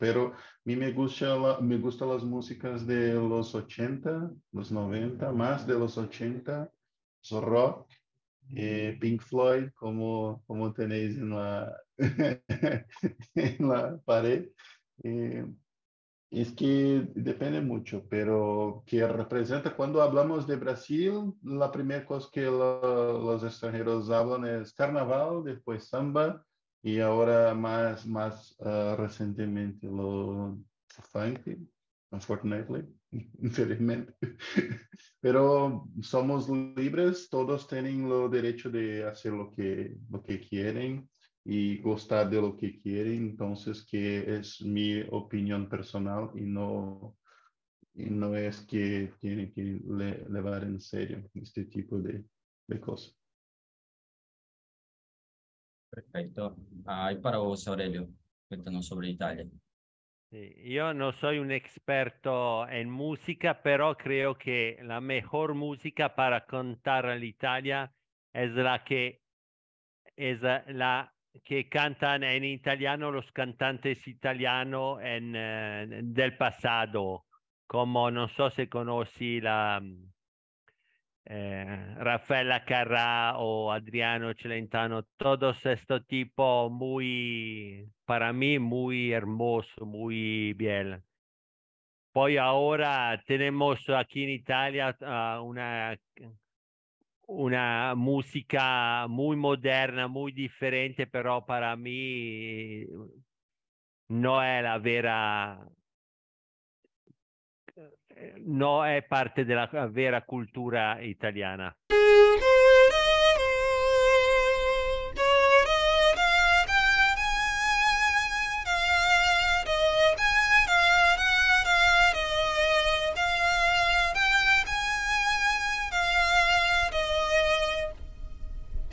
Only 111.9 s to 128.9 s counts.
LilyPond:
\new Staff \with { instrumentName = "violin" } { \time 4/4 \tempo 4 = 120 gis'4 c''4 dis''4 c''4~ | c''2~ c''8 cis''4 dis''8~ | dis''8 f''4 g''4 gis''4.~ | gis''4. f''2 dis''8~ |
dis''8 gis''4 f''4 fis''4 f''8~ | f''8 dis''2 f''4.~ | f''8 g''4 gis''2~ gis''8 | f''2 dis''2 | }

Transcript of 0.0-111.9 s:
pero a mí me, gusta me gustan las músicas de los 80, los 90, más de los 80, rock, eh, Pink Floyd, como, como tenéis en la, en la pared. Eh, es que depende mucho, pero que representa, cuando hablamos de Brasil, la primera cosa que los extranjeros hablan es carnaval, después samba y ahora más, más uh, recientemente lo funk, unfortunately, infelizmente. Pero somos libres, todos tienen el derecho de hacer lo que, lo que quieren y gustar de lo que quieren, entonces que es mi opinión personal y no, y no es que tienen que le, llevar en serio este tipo de, de cosas. Perfecto. Ah, y para vos, Aurelio, cuéntanos sobre Italia. Yo no soy un experto en música, pero creo que la mejor música para cantar en Italia es la que es la que cantan en italiano los cantantes italianos en, eh, del pasado, como no sé si conocí la eh, Rafaela Carrà o Adriano Celentano, todos estos tipos muy, para mí, muy hermoso, muy bien. Poi ahora tenemos aquí en Italia uh, una una música muy moderna, muy diferente, pero para mí no es la vera, no es parte de la vera cultura italiana,